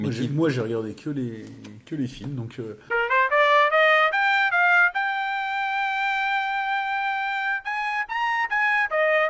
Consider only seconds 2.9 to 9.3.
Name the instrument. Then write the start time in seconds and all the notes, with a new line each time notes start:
trumpet
2.90 A#4
3.09 C5
3.30 D5
3.71 D#5
4.12 G5
4.51 F5
4.94 G5
7.64 G#5
8.08 A#5
8.49 G#5
8.90 D#5